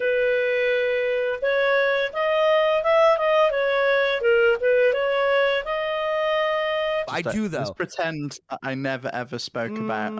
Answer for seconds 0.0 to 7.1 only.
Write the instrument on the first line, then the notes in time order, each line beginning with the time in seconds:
clarinet
0.00 B4
1.41 C#5
2.12 D#5
2.83 E5
3.17 D#5
3.51 C#5
4.21 A#4
4.60 B4
4.93 C#5
5.64 D#5